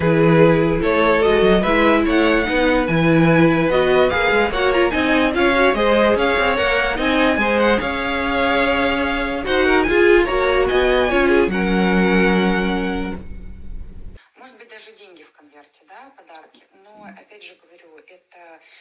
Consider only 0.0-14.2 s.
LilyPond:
<<
  \new Staff \with { instrumentName = "violin" } { \time 4/4 \tempo 4 = 146 b'2 cis''4 dis''4 | e''4 fis''2 gis''4~ | gis''4 dis''4 f''4 fis''8 ais''8 | gis''4 f''4 dis''4 f''4 |
fis''4 gis''4. fis''8 f''4~ | f''2. fis''4 | gis''4 ais''4 gis''2 | fis''1 | }
  \new Staff \with { instrumentName = "violin" } { \time 4/4 gis'2 a'2 | b'4 cis''4 b'2~ | b'2. cis''4 | dis''4 cis''4 c''4 cis''4~ |
cis''4 dis''4 c''4 cis''4~ | cis''2. c''8 ais'8 | gis'4 cis''4 dis''4 cis''8 gis'8 | ais'1 | }
  \new Staff \with { instrumentName = "viola" } { \time 4/4 e'2. fis'4 | e'2 dis'4 e'4~ | e'4 fis'4 gis'4 fis'8 f'8 | dis'4 f'8 fis'8 gis'2 |
ais'4 dis'4 gis'2~ | gis'2. fis'4 | f'4 fis'2 f'4 | cis'1 | }
  \new Staff \with { instrumentName = "cello" } { \time 4/4 e2 a4 gis8 fis8 | gis4 a4 b4 e4~ | e4 b4 ais8 gis8 ais4 | c'4 cis'4 gis4 cis'8 c'8 |
ais4 c'4 gis4 cis'4~ | cis'2. dis'4 | f'4 ais4 b4 cis'4 | fis1 | }
>>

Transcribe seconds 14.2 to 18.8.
может быть, даже деньги в конверте, да, подарки. Но, опять же говорю, это